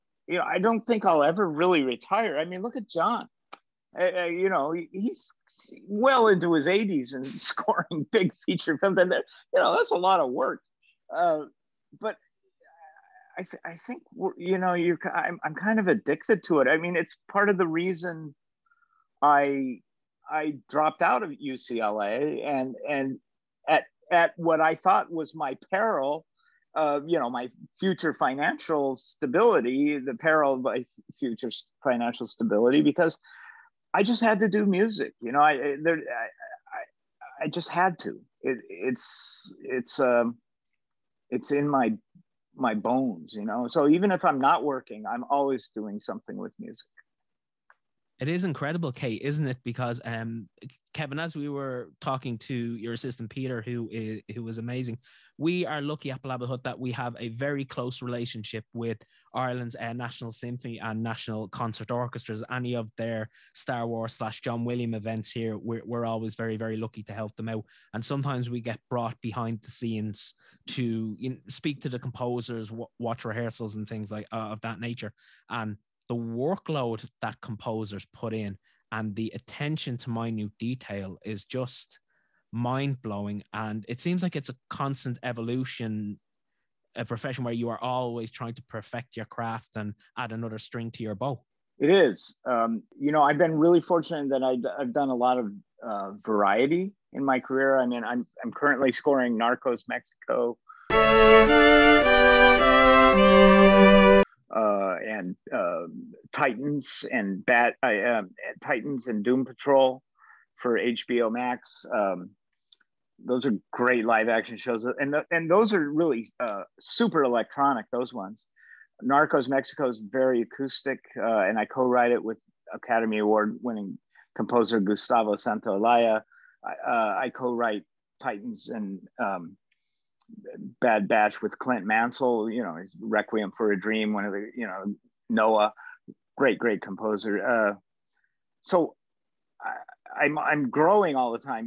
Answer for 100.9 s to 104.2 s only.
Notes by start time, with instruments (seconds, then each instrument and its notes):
100.90 cello A3, viola A4, violin C#5 E5
101.47 cello D4, violin D5 F5
102.01 cello B3, viola G4, violin G5
102.59 cello C4, violin E5
102.84 violin C5
103.12 cello G3, violin D5
103.70 violin B4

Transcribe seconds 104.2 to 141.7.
uh, and uh, Titans and Bat uh, Titans and Doom Patrol for HBO Max. Um, those are great live action shows, and and those are really uh, super electronic. Those ones. Narcos Mexico is very acoustic, uh, and I co-write it with Academy Award winning composer Gustavo Santaolalla. I, uh, I co-write Titans and um, Bad Batch with Clint Mansell, you know, Requiem for a Dream, one of the, you know, Noah, great, great composer. Uh, so I, I'm I'm growing all the time.